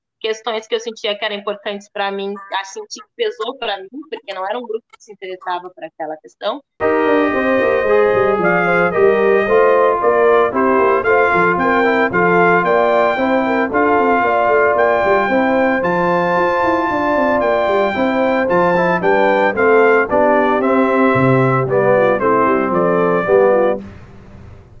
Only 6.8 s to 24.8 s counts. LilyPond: <<
  \new Staff \with { instrumentName = "trumpet" } { \time 4/4 \tempo 4 = 113 dis''2. f''4 | dis''2 d''4 c''4 | f''4 g''4 f''4 g''4~ | g''4 f''2 g''4~ |
g''4 a''2. | g''2 a''4 g''4 | f''4 d''4 e''2 | d''4 c''4 d''2 | }
  \new Staff \with { instrumentName = "horn" } { \time 4/4 ais'4 c''2 d''8 c''8 | ais'4 c''4 ais'4 g'4 | c''8 a'8 ais'4 a'4 d''4 | c''8 ais'8 a'4 d''2 |
c''2. d''4~ | d''4 c''2 b'4 | a'4 g'2.~ | g'8 f'8 e'4 a'4 g'8 f'8 | }
  \new Staff \with { instrumentName = "trombone" } { \time 4/4 g'2 gis'2 | g'4 f'2 e'4 | f'4. e'8 f'2 | e'4 f'2. |
e'4 f'2.~ | f'4 e'4 f'8 e'8 d'4 | c'4 d'4 c'2 | b4 c'2 b4 | }
  \new Staff \with { instrumentName = "tuba" } { \time 4/4 dis'8 d'8 c'8 ais8 gis8 g8 f4 | g4 a4 ais4 c'8 ais8 | a8 f8 c'4 f4 ais4 | c'4 d'8 c'8 ais8 a8 ais8 g8 |
c'4 f4 f'8 e'8 d'8 c'8 | ais8 g8 c'4 f4 g4 | a4 b4 c'4 c4 | g4 a8 g8 f4 g4 | }
>>